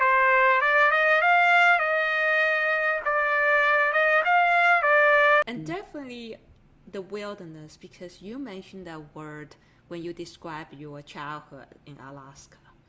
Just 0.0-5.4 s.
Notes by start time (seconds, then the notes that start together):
0.00 C5
0.61 D5
0.91 D#5
1.21 F5
1.79 D#5
3.05 D5
3.92 D#5
4.24 F5
4.82 D5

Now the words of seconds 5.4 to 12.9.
And definitely the wilderness, because you mentioned that word when you describe your childhood in Alaska,